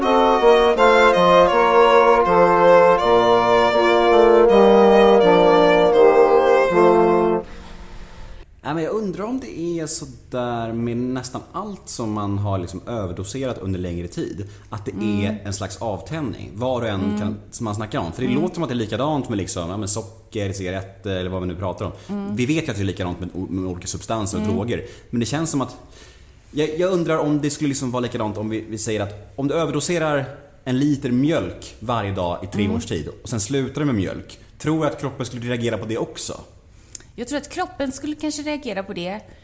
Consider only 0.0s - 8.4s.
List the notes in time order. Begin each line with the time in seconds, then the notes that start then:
0.00 C4 F#4 A4 D#5
0.40 A#3 A#4
0.75 A3 F4 C5 F5
1.12 F3 D#5
1.46 A#3 C#5
1.53 A#4
2.25 F3 A4 C5
2.98 A#2 A#4 D5
3.72 A#3 F4
4.10 A3
4.48 G3 G4 D#5
5.20 F3 D4 D5
5.92 D#3 G4 C5
6.69 F3 A3 F4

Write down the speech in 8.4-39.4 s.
Nej, men jag undrar om det är så där med nästan allt som man har liksom överdoserat under längre tid. Att det är en slags avtändning. Var och en kan, som man snackar om. För det låter som att det är likadant med liksom, ja, men socker, cigaretter eller vad vi nu pratar om. Vi vet ju att det är likadant med, med olika substanser och droger. Men det känns som att... Jag, jag undrar om det skulle liksom vara likadant om vi, vi säger att om du överdoserar en liter mjölk varje dag i tre års tid och sen slutar du med mjölk. Tror jag att kroppen skulle reagera på det också? Jag tror att kroppen skulle kanske reagera på det.